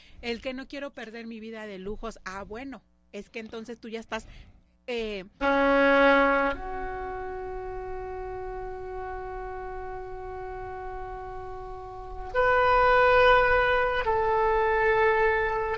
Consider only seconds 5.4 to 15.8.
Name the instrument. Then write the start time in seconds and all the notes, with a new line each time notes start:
oboe
5.40 C#4
6.54 F#4
12.33 B4
14.05 A4